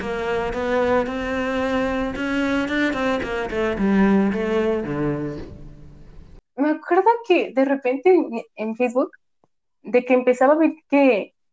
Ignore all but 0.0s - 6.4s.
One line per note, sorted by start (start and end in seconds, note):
0.00 0.53 A#3
0.53 1.06 B3
1.06 2.14 C4
2.15 2.68 C#4
2.68 2.93 D4
2.93 3.20 C4
3.22 3.49 A#3
3.50 3.77 A3
3.78 4.32 G3
4.32 4.83 A3
4.83 5.37 D3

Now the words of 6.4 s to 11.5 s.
me acuerdo que de repente en, Facebook, de que empezaba a ver que